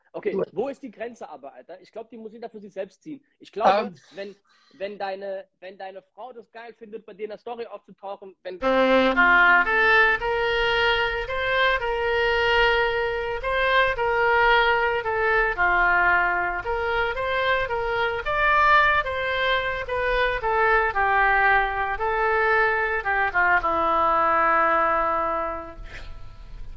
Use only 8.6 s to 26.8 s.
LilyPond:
\new Staff \with { instrumentName = "oboe" } { \time 4/4 \tempo 4 = 112 c'4 f'4 a'4 ais'4~ | ais'4 c''4 ais'2~ | ais'4 c''4 ais'2 | a'4 f'2 ais'4 |
c''4 ais'4 d''4. c''8~ | c''4 b'4 a'4 g'4~ | g'4 a'2 g'8 f'8 | e'1 | }